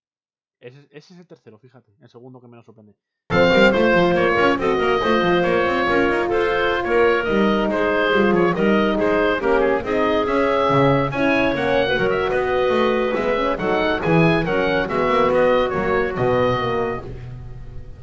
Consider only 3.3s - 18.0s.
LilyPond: <<
  \new Staff \with { instrumentName = "oboe" } { \time 4/4 \tempo 4 = 140 f''4 c''4 cis''4 dis''4~ | dis''4 cis''2 c''4~ | c''16 cis''4 dis''4 c''4. cis''16~ | cis''16 dis''4 c''4 ais'8 gis'8 dis''8.~ |
dis''16 e''2 gis''4 fis''8.~ | fis''8 e''8 dis''2 e''4 | fis''4 gis''4 fis''4 e''4 | dis''4 cis''4 dis''2 | }
  \new Staff \with { instrumentName = "clarinet" } { \time 4/4 a'8 ais'8 c''4. ais'8 a'8 ais'8 | c''2 ais'4 a'4~ | a'16 ais'2 gis'4.~ gis'16~ | gis'16 ais'4 gis'4 g'4 gis'8.~ |
gis'2~ gis'16 cis''4.~ cis''16 | b'16 ais'8. b'2. | a'4 gis'4 ais'4 fis'4~ | fis'1 | }
  \new Staff \with { instrumentName = "horn" } { \time 4/4 c'4 f'2 fis'4 | f'1~ | f'4~ f'16 dis'2 f'8.~ | f'16 dis'2 cis'4 dis'8.~ |
dis'16 cis'2 e'4 cis'8. | fis'2. b8 cis'8 | dis'4 e'4 cis'4 b4~ | b4 ais4 b4 ais4 | }
  \new Staff \with { instrumentName = "double bass" } { \time 4/4 f8 g8 a8 f8 ais8 cis'8 c'8 ais8 | a8 f8 ais8 c'8 cis'8 dis'8 f'4~ | f'16 ais4 g4 gis4 g8 f16~ | f16 g4 gis4 ais4 c'8.~ |
c'16 cis'4 cis4 cis'4 ais8.~ | ais16 fis8. b4 a4 gis4 | fis4 e4 fis4 gis8 ais8 | b4 fis4 b,2 | }
>>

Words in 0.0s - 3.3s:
Ese, ese es el tercero, fíjate. El segundo que menos sorprende.